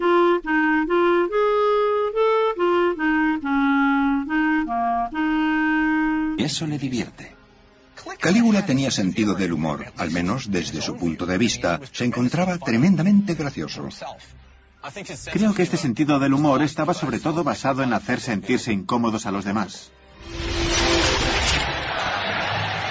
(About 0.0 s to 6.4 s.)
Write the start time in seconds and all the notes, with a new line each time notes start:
0.00 F4
0.44 D#4
0.86 F4
1.28 G#4
2.13 A4
2.56 F4
2.95 D#4
3.42 C#4
4.26 D#4
4.65 A#3
5.12 D#4